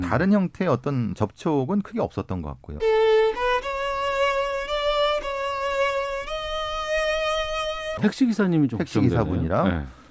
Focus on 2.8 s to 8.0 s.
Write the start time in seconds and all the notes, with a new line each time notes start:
2.80 A4
3.35 B4
3.62 C#5
4.67 D5
5.22 C#5
6.26 D#5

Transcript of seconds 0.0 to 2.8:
다른 형태의 어떤 접촉은 크게 없었던 것 같고요.